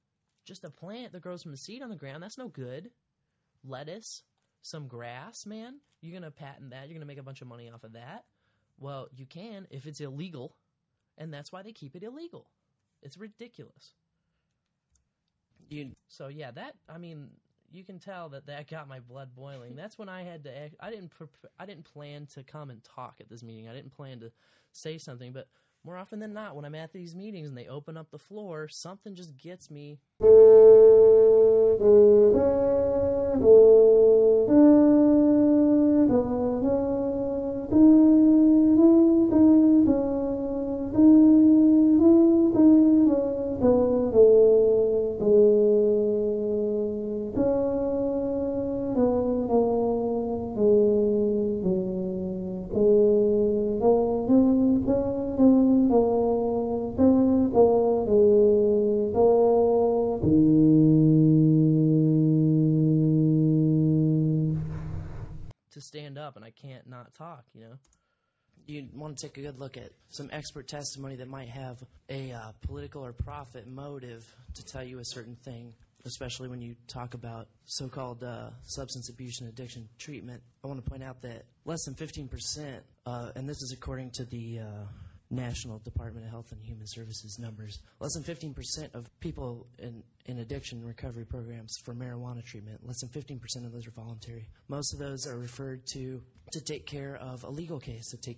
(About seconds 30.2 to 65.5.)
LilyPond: \new Staff \with { instrumentName = "tuba" } { \time 4/4 \tempo 4 = 56 a4. gis8 cis'4 a4 | d'4. b8 cis'4 dis'4 | e'8 dis'8 cis'4 dis'4 e'8 dis'8 | cis'8 b8 a4 gis2 |
cis'4. b8 ais4 gis4 | fis4 gis4 ais8 c'8 cis'8 c'8 | ais4 c'8 ais8 gis4 ais4 | dis1 | }